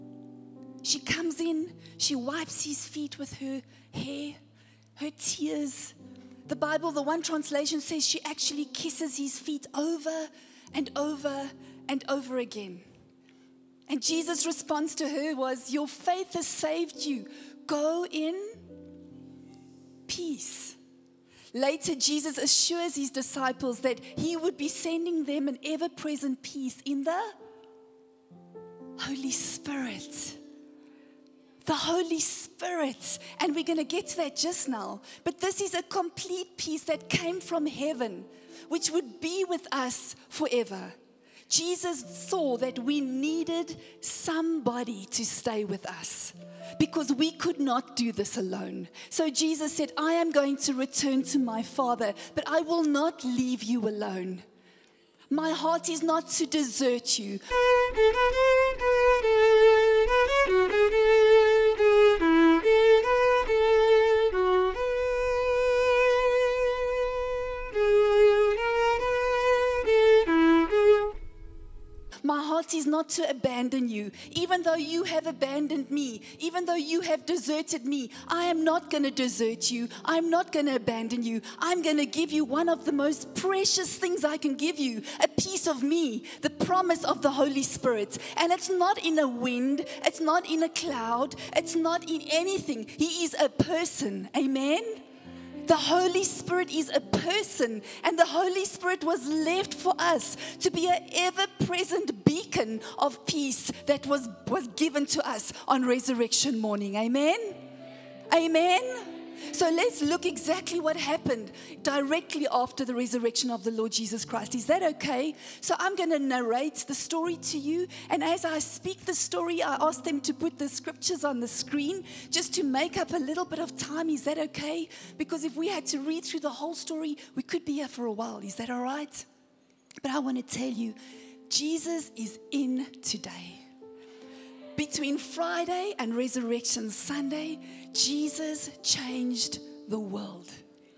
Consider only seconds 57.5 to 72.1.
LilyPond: \new Staff \with { instrumentName = "violin" } { \time 4/4 \tempo 4 = 141 b'4 a'8 b'8 c''4 b'4 | a'2 b'8 cis''8 fis'8 gis'8 | a'2 gis'4 e'4 | a'4 b'4 a'2 |
fis'4 b'2.~ | b'1 | gis'2 ais'4 b'4~ | b'4 a'4 e'4 gis'4 | }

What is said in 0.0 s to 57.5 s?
She comes in, she wipes his feet with her hair, her tears. The Bible, the one translation says she actually kisses his feet over and over and over again. And Jesus' response to her was, Your faith has saved you. Go in peace. Later, Jesus assures his disciples that he would be sending them an ever present peace in the Holy Spirit the Holy Spirit. And we're going to get to that just now. But this is a complete peace that came from heaven, which would be with us forever. Jesus saw that we needed somebody to stay with us because we could not do this alone. So Jesus said, I am going to return to my Father, but I will not leave you alone. My heart is not to desert you.